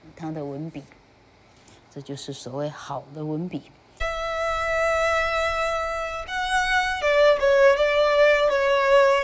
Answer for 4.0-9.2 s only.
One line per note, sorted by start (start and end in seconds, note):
4.00 6.25 E5
6.27 7.01 F#5
7.01 7.39 D5
7.39 7.76 C#5
7.76 8.49 D5
8.49 9.23 C#5